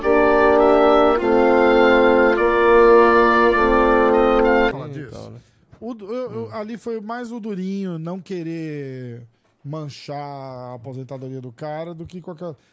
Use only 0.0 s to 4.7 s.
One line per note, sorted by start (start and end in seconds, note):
0.00 1.21 A#3
0.00 1.18 D4
0.00 1.17 G4
0.00 0.59 D5
0.59 1.17 E5
1.17 2.38 A3
1.17 2.37 C4
1.17 4.70 F4
1.17 2.36 F5
2.36 3.55 A#3
2.36 3.54 A#3
2.36 4.12 D5
3.54 4.71 A3
3.54 4.71 C4
4.12 4.41 D#5
4.44 4.71 F5